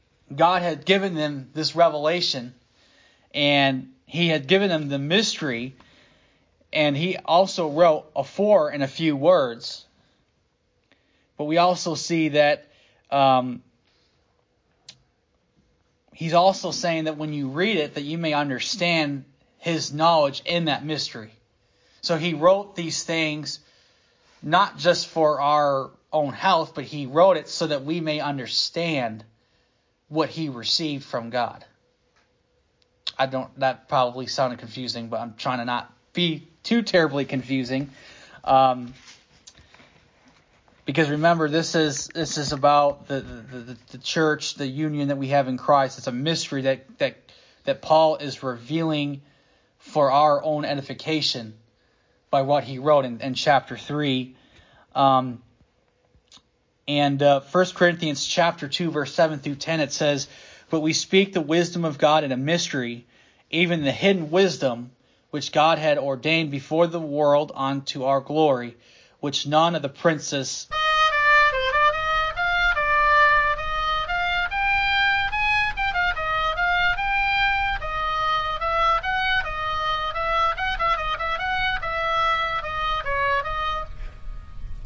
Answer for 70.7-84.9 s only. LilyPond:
\new Staff \with { instrumentName = "oboe" } { \time 4/4 \tempo 4 = 146 dis''4 d''4 c''8 d''8 dis''4 | f''4 d''2 dis''4~ | dis''16 f''4 g''2 gis''8.~ | gis''16 g''8 f''8 dis''4 f''4 g''8.~ |
g''4~ g''16 dis''2 e''8.~ | e''16 fis''4 dis''4.~ dis''16 e''4 | fis''8 e''8 dis''8 e''8 fis''4 e''4~ | e''4 dis''4 cis''4 dis''4 | }